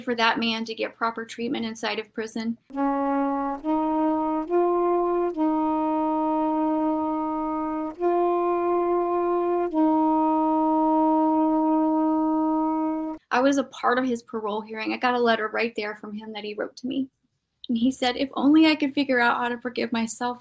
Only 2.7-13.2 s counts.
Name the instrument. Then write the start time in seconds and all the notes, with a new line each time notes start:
saxophone
2.70 C#4
3.60 D#4
4.45 F4
5.32 D#4
7.95 F4
9.68 D#4